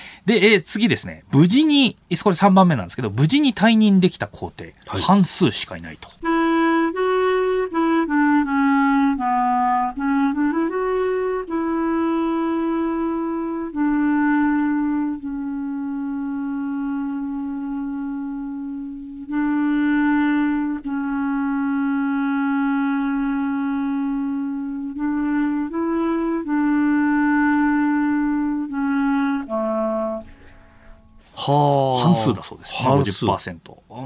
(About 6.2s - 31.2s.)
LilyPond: \new Staff \with { instrumentName = "clarinet" } { \time 4/4 \tempo 4 = 80 e'4 fis'4 e'8 d'8 cis'4 | b4 cis'8 d'16 e'16 fis'4 e'4~ | e'2 d'2 | cis'1~ |
cis'4. d'2 cis'8~ | cis'1~ | cis'4 d'4 e'4 d'4~ | d'2 cis'4 a4 | }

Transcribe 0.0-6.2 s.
で、えー、次ですね。無事に、これ3番目なんですけど、無事に退任できた皇帝、はい、半数しかいないと。